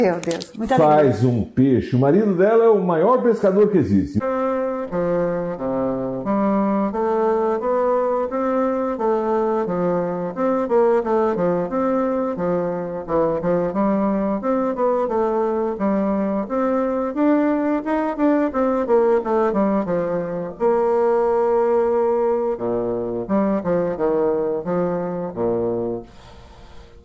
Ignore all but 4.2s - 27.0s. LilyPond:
\new Staff \with { instrumentName = "bassoon" } { \time 4/4 \tempo 4 = 88 c'4 f4 c4 g4 | a4 b4 c'4 a4 | f4 c'8 ais8 a8 f8 c'4 | f4 e8 f8 g4 c'8 b8 |
a4 g4 c'4 d'4 | dis'8 d'8 c'8 ais8 a8 g8 f4 | ais2. ais,4 | g8 f8 dis4 f4 ais,4 | }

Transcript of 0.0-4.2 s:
Meu Deus, muita Faz alegria. um peixe. O marido dela é o maior pescador que existe.